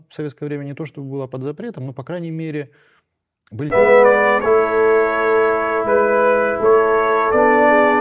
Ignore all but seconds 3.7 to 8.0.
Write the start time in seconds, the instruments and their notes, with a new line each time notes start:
3.70 tuba G#3, trombone B3, horn B4, trumpet E5
4.04 trumpet D5
4.40 tuba A3, trombone E4, horn A4, trumpet C#5
5.84 tuba G#3, trumpet B4, horn B4
6.60 tuba A3, horn A4, trumpet C#5
7.31 tuba B3, trombone D4, trumpet D5
7.68 horn G#4